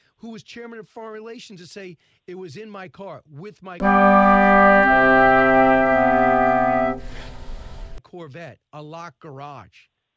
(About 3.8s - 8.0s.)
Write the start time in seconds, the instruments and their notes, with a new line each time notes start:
3.80 bassoon G3, clarinet B3, oboe G4, flute D5
4.83 bassoon C3, clarinet C4, flute E5
5.91 clarinet B3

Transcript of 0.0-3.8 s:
who was chairman of foreign relations to say it was in my car with my